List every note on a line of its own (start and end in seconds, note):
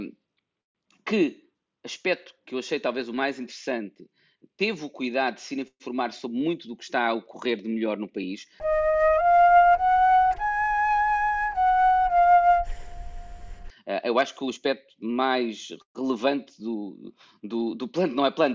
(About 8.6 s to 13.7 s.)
8.60 9.17 D#5
9.17 9.75 F5
9.76 10.34 F#5
10.38 11.53 G#5
11.53 12.08 F#5
12.08 12.66 F5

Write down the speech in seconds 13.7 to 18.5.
Uh, eu acho que o aspecto mais relevante do, do, do plano, não é plano,